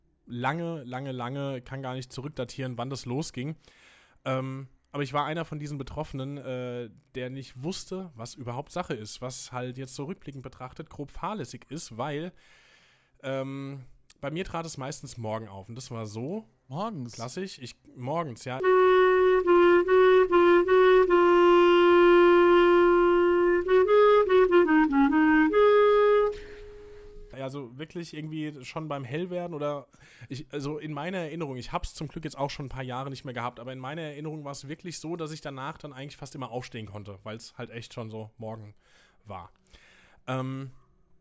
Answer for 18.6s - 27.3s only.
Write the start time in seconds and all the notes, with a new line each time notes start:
18.60 F#4
19.43 F4
19.84 F#4
20.29 F4
20.64 F#4
21.06 F4
23.65 F#4
23.84 G#4
24.25 F#4
24.48 F4
24.64 D#4
24.88 C#4
25.08 D#4
25.49 G#4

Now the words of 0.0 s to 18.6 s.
lange, lange, lange, kann gar nicht zurückdatieren, wann das losging. Ähm, aber ich war einer von diesen Betroffenen, äh, der nicht wusste, was überhaupt Sache ist, was halt jetzt so rückblickend betrachtet grob fahrlässig ist, weil ähm, bei mir trat es meistens morgen auf. Und das war so. Morgens. Klassisch. Ich, morgens, ja.